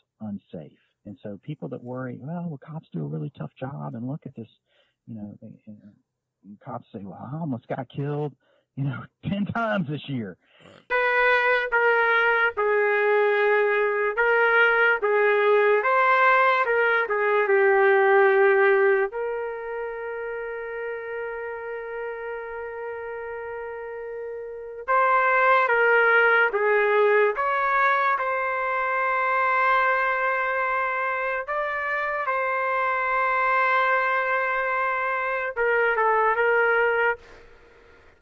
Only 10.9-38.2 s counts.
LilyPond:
\new Staff \with { instrumentName = "trumpet" } { \time 4/4 \tempo 4 = 73 b'4 ais'4 gis'2 | ais'4 gis'4 c''4 ais'8 gis'8 | g'2 ais'2~ | ais'1~ |
ais'4 c''4 ais'4 gis'4 | cis''4 c''2.~ | c''4 d''4 c''2~ | c''2 ais'8 a'8 ais'4 | }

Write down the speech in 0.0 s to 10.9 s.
unsafe, and so people that worry, well, well, cops do a really tough job, and look at this, you know, they, cops say, well, I almost got killed, you know, ten times this year, Right.